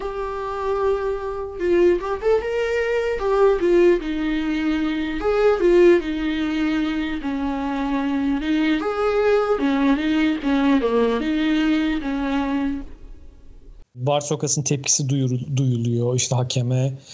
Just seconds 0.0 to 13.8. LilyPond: \new Staff \with { instrumentName = "viola" } { \time 4/4 \tempo 4 = 150 g'1 | f'4 g'8 a'8 ais'2 | g'4 f'4 dis'2~ | dis'4 gis'4 f'4 dis'4~ |
dis'2 cis'2~ | cis'4 dis'4 gis'2 | cis'4 dis'4 cis'4 ais4 | dis'2 cis'2 | }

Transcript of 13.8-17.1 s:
Barsokas'ın tepkisi duyuluyor işte hakeme.